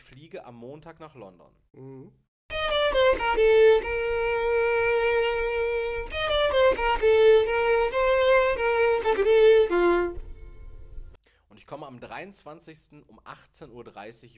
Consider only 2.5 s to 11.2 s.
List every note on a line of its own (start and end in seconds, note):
2.50 2.70 D#5
2.70 2.93 D5
2.93 3.15 C5
3.18 3.36 A#4
3.36 3.81 A4
3.82 6.08 A#4
6.11 6.29 D#5
6.29 6.52 D5
6.52 6.74 C5
6.76 6.99 A#4
7.01 7.46 A4
7.46 7.91 A#4
7.91 8.56 C5
8.56 9.01 A#4
9.03 9.15 A4
9.15 9.24 G4
9.24 9.69 A4
9.70 10.15 F4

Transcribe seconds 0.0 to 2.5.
fliege am Montag nach London. Mhm.